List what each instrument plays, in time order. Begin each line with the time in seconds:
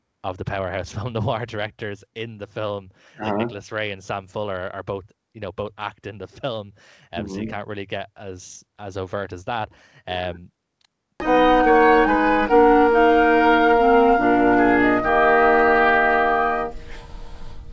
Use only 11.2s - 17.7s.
11.20 bassoon B3, clarinet D#4, oboe D#5, flute F#5
11.63 bassoon A#3, oboe C#5
12.05 bassoon G#3, oboe B4, flute G#5
12.47 bassoon A#3, clarinet D4, oboe A#4, flute F#5
12.91 clarinet D#4, flute F5
13.78 clarinet C4
14.17 bassoon A#2, clarinet D4
14.57 oboe G#4
14.80 flute D#5
15.02 bassoon D#3, clarinet A#3, oboe G4